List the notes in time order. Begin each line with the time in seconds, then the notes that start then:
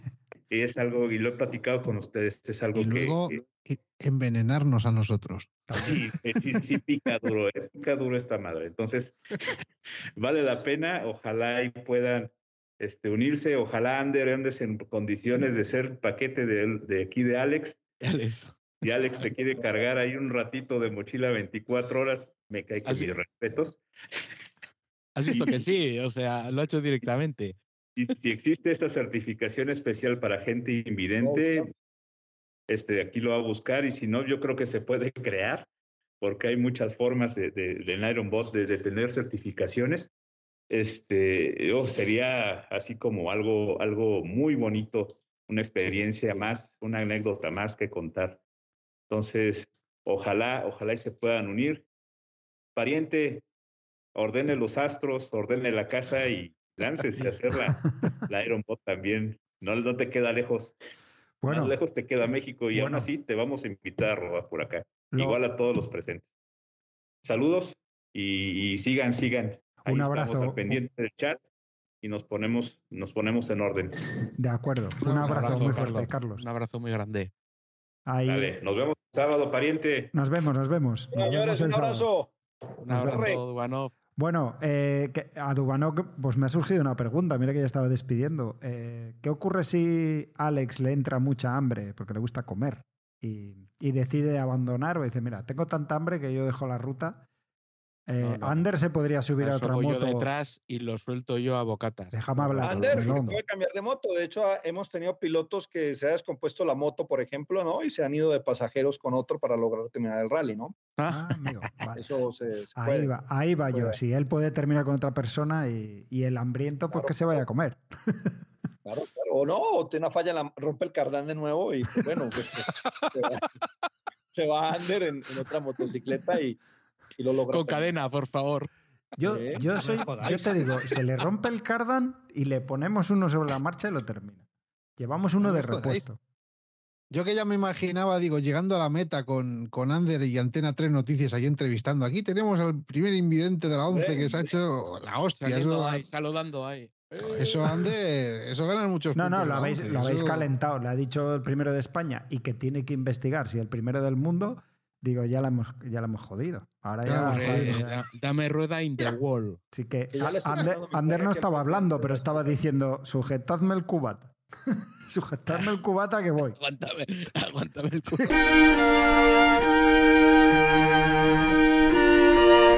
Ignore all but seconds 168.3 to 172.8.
168.30 D#4 A#4 G5
168.71 A#3 D4
168.77 F5
169.60 D#4 G5
170.51 D#3
171.49 D#4
171.90 D4 F4 A#5
172.33 A#3 D5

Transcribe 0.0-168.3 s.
es algo, y lo he platicado con ustedes, es algo que, envenenarnos a nosotros. Sí, sí, sí pica duro, eh, pica duro esta madre. Entonces, vale la pena, ojalá y puedan este, unirse, ojalá Ander andes en condiciones de ser paquete de, de aquí de Alex. Alex. Y Alex te quiere cargar ahí un ratito de mochila 24 horas, me cae con mis respetos. Has visto que sí, o sea, lo ha hecho directamente. Si existe esa certificación especial para gente invidente, este, aquí lo va a buscar y si no, yo creo que se puede crear porque hay muchas formas de, de, Iron Bot de, tener certificaciones. Este, oh, sería así como algo, algo muy bonito, una experiencia más, una anécdota más que contar. Entonces, ojalá, ojalá y se puedan unir. Pariente, ordene los astros, ordene la casa y láncese a hacer la, la Iron Bot también. No, no te queda lejos. Bueno, Más lejos te queda México y aún así te vamos a invitar a robar por acá. Igual a todos los presentes. Saludos y, sigan, sigan. Ahí un abrazo. Estamos al pendiente del chat y nos ponemos, nos ponemos en orden. De acuerdo. Un, abrazo, muy fuerte, Carlos. Un abrazo muy grande. Ahí. Dale, nos vemos sábado, pariente. Nos vemos, nos vemos. Señores, un abrazo. Un abrazo, bueno, eh, a Dubanok pues me ha surgido una pregunta, mira que ya estaba despidiendo. Eh, ¿Qué ocurre si Alex le entra mucha hambre porque le gusta comer y, y, decide abandonar o dice, mira, tengo tanta hambre que yo dejo la ruta eh, Ander se podría subir a otra moto. detrás y lo suelto yo a bocatas. Déjame hablar. Ander puede cambiar de moto. De hecho, hemos tenido pilotos que se ha descompuesto la moto, por ejemplo, ¿no? Y se han ido de pasajeros con otro para lograr terminar el rally, ¿no? Ah, amigo. Eso se, ahí, va, ahí va yo. Si él puede terminar con otra persona y, el hambriento, pues que se vaya a comer. Claro, claro. O no, o tiene una falla, rompe el cardán de nuevo y pues, bueno, pues, se, va, a Ander en otra motocicleta y con cadena, por favor. Yo, yo, soy, yo te digo, se le rompe el cardan y le ponemos uno sobre la marcha y lo termina. Llevamos uno de repuesto. Yo que ya me imaginaba, digo, llegando a la meta con, con Ander y Antena 3 Noticias ahí entrevistando. Aquí tenemos al primer invidente de la 11 que se ha hecho la hostia. saludando ahí. Eso, Ander, eso ganan muchos No, no, lo habéis, lo habéis calentado. Le ha dicho el primero de España y que tiene que investigar si el primero del mundo Digo, ya la hemos, ya la hemos jodido. Ahora ya, Dame rueda in the wall. Así que, Ander, no estaba hablando, pero estaba diciendo: sujetadme el cubata. sujetadme el cubata que voy. Aguántame, aguántame el cubata.